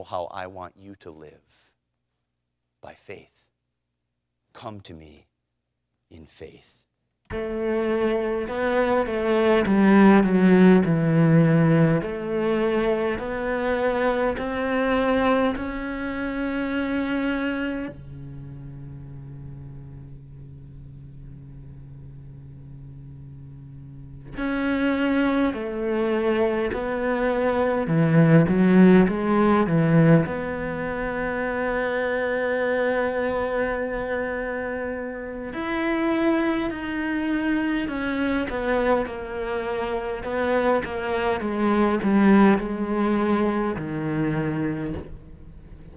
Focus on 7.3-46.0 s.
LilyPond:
\new Staff \with { instrumentName = "cello" } { \time 4/4 \tempo 4 = 51 a4 b8 a8 g8 fis8 e4 | a4 b4 c'4 cis'4~ | cis'4 cis2.~ | cis2~ cis8 cis'4 a8~ |
a8 b4 e8 fis8 gis8 e8 b8~ | b1 | e'4 dis'4 cis'8 b8 ais4 | b8 ais8 gis8 g8 gis4 dis4 | }